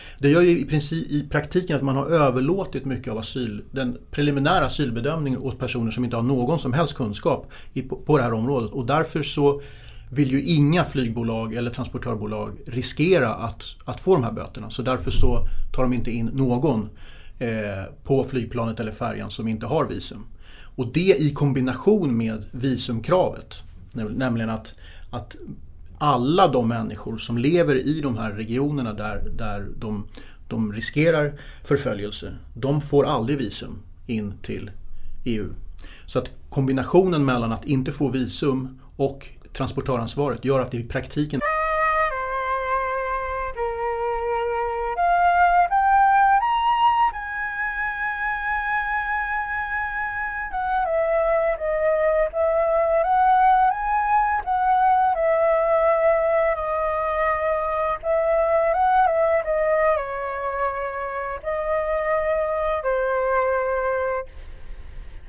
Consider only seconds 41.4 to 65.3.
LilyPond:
\new Staff \with { instrumentName = "flute" } { \time 4/4 \tempo 4 = 84 dis''4 c''2 ais'4~ | ais'4 f''4 g''4 ais''4 | gis''1~ | gis''8. fis''8 e''4 dis''4 e''8.~ |
e''16 fis''4 gis''4 fis''4 e''8.~ | e''4~ e''16 dis''2 e''8.~ | e''16 fis''8 e''8 dis''8. cis''2 | dis''2 c''2 | }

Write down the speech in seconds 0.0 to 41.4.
Det gör ju i, princip, i praktiken att man har överlåtit mycket av asyl, den preliminära asylbedömningen åt personer som inte har någon som helst kunskap i, på, på det här området och därför så vill ju inga flygbolag eller transportörbolag riskera att, att få de här böterna. Så därför så tar de inte in någon eh, på flygplanet eller färjan som inte har visum. Och det i kombination med visumkravet, nämligen att, att alla de människor som lever i de här regionerna där, där de, de riskerar förföljelse, de får aldrig visum in till EU. Så att kombinationen mellan att inte få visum och transportöransvaret gör att det i praktiken